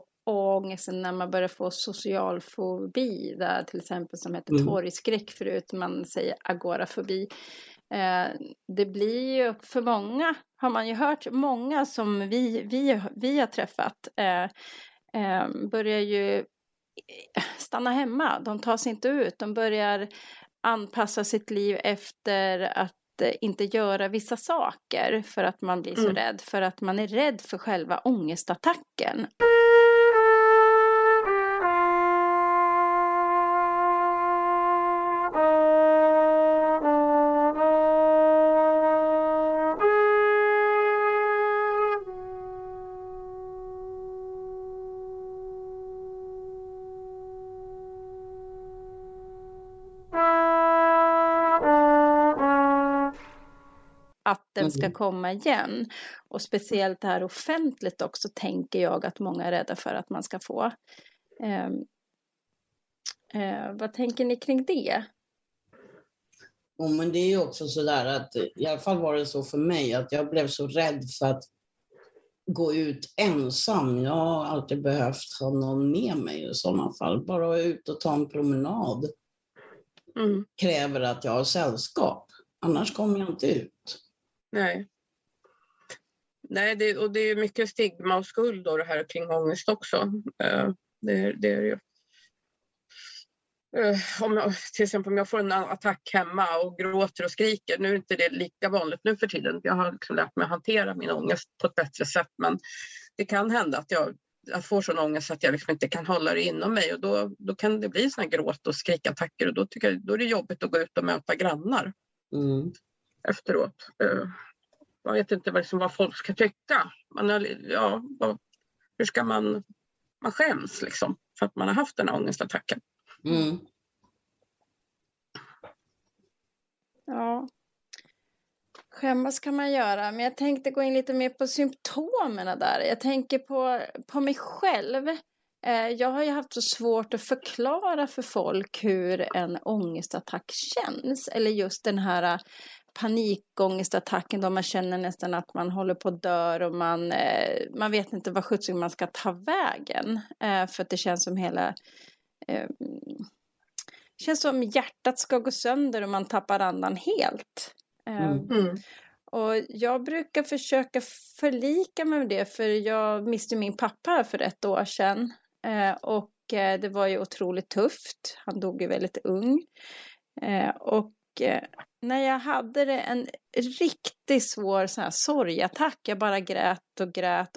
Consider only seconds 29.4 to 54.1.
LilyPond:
\new Staff \with { instrumentName = "trombone" } { \time 4/4 \tempo 4 = 81 ais'4 a'4. g'8 f'4~ | f'1 | dis'2 d'4 dis'4~ | dis'2 gis'2~ |
gis'4 fis'2.~ | fis'1~ | fis'1 | e'2 d'4 cis'4 | }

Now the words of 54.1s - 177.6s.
Att den ska mm. komma igen. Och speciellt det här offentligt också tänker jag att många är rädda för att man ska få. Eh, eh, vad tänker ni kring det? Oh, men det är ju också så där att i alla fall var det så för mig att jag blev så rädd för att gå ut ensam. Jag har alltid behövt ha någon med mig i sådana fall. Bara ut och ta en promenad mm. kräver att jag har sällskap. Annars kommer jag inte ut. Nej. Nej, det, och det är mycket stigma och skuld då det här kring ångest också. Det, det är ju. Eh, om jag, till exempel om jag får en attack hemma och gråter och skriker. Nu är inte det lika vanligt nu för tiden. Jag har liksom lärt mig att hantera min ångest på ett bättre sätt. Men det kan hända att jag, jag får sån ångest att jag liksom inte kan hålla det inom mig. Och då, då kan det bli såna gråt och skrikattacker. Och då, tycker jag, då är det jobbigt att gå ut och möta grannar. Mm efteråt. Eh, man vet inte vad, liksom, vad folk ska tycka. Man är, ja, vad, hur ska man... Man skäms liksom för att man har haft den här ångestattacken. Mm. Ja. Skämmas kan man göra, men jag tänkte gå in lite mer på symptomen där. Jag tänker på, på mig själv. Eh, jag har ju haft så svårt att förklara för folk hur en ångestattack känns. Eller just den här panikångestattacken då man känner nästan att man håller på att dö och man, eh, man vet inte vad sjutton man ska ta vägen. Eh, för att det känns som hela eh, känns som hjärtat ska gå sönder och man tappar andan helt. Eh, mm. Mm. Och jag brukar försöka förlika mig med det för jag miste min pappa för ett år sedan. Eh, och eh, det var ju otroligt tufft. Han dog ju väldigt ung. Och Eh, när jag hade det en riktigt svår så här sorgattack, jag bara grät och grät